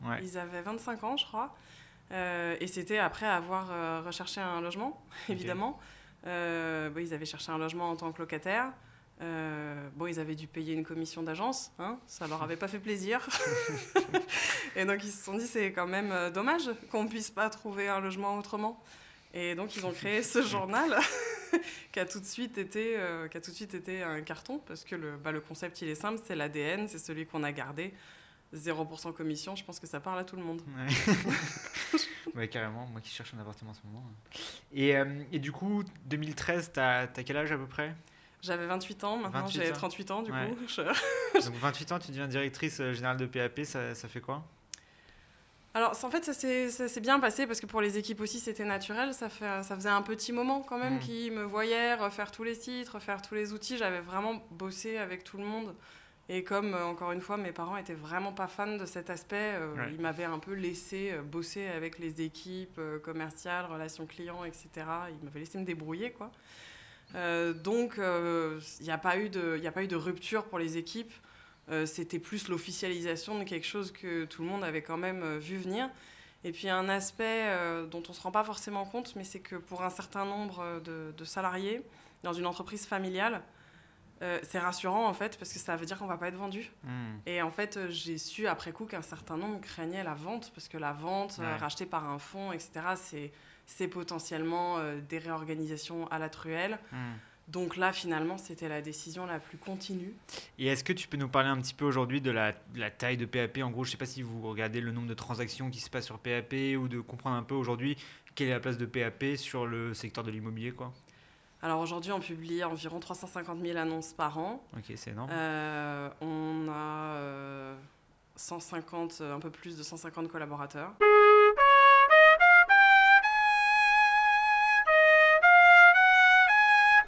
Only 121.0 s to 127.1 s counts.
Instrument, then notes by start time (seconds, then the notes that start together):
trumpet
121.00 G#4
121.57 C#5
122.09 D#5
122.39 F5
122.68 G5
123.22 G#5
124.86 D#5
125.42 F5
125.93 F#5
126.47 G#5